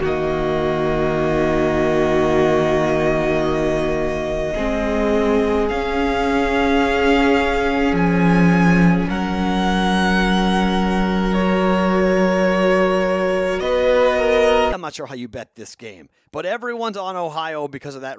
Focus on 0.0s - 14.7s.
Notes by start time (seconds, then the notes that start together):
0.00 D#3 A#3 F#4 D#5
4.54 G#3 C4 G#4
5.68 C#4 F5
7.92 F3 G#5
9.08 F#3 A#4 F#5
11.33 F#4 C#5
13.58 B3 B4 D#5
14.18 A#4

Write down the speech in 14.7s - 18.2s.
I'm not sure how you bet this game but everyone's on Ohio because of that